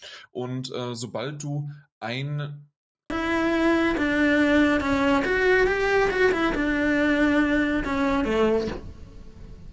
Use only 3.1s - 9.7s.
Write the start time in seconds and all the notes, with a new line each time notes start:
3.10 E4
3.97 D4
4.80 C#4
5.24 F#4
5.66 G4
6.10 F#4
6.32 E4
6.55 D4
7.84 C#4
8.24 A3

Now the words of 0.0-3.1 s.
Und äh, sobald du ein